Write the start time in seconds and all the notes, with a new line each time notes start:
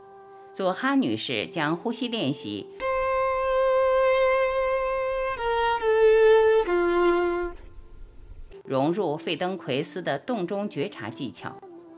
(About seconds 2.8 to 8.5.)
2.80 C5
5.37 A#4
5.80 A4
6.66 F4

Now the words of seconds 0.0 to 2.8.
佐哈女士将呼吸练习。